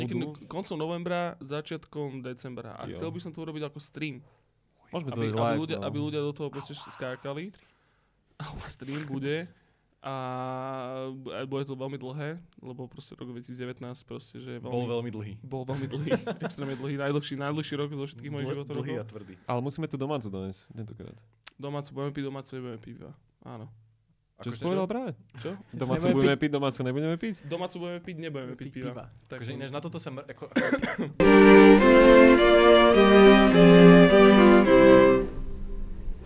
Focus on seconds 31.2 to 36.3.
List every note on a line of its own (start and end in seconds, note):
31.20 31.81 G3
31.20 31.79 D4
31.20 31.77 G4
31.20 31.79 A#4
31.79 32.38 A3
31.79 32.37 C4
31.79 32.93 F4
31.79 32.36 C5
32.37 32.93 A#3
32.37 33.23 A#3
32.37 32.93 D5
32.93 33.50 G3
32.93 33.51 G4
32.93 33.50 D#5
33.23 34.08 C4
33.52 34.08 F3
33.52 34.09 G#4
33.52 34.64 D5
34.08 34.65 G3
34.08 34.66 B3
34.08 34.37 G4
34.37 34.65 F4
34.64 35.23 C3
34.64 35.25 G3
34.64 35.22 E4
34.64 35.22 C5